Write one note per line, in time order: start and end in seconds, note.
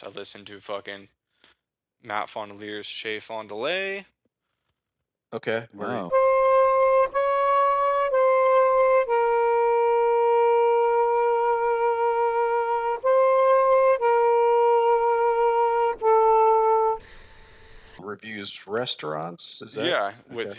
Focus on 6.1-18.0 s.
6.10 7.08 C5
7.12 8.10 C#5
8.10 9.06 C5
9.06 12.99 A#4
13.03 13.98 C5
13.98 15.95 A#4
16.00 16.99 A4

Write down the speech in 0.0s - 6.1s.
I listen to fucking Matt Fondiler's Shay Fondelay. Okay, where Wow.